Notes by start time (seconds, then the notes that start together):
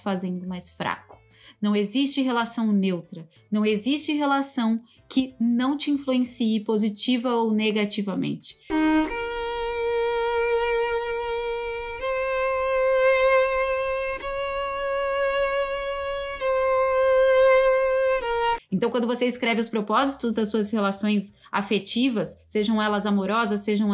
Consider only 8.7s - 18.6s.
8.70 D#4
9.09 A#4
12.00 C5
14.21 C#5
16.39 C5
18.21 A#4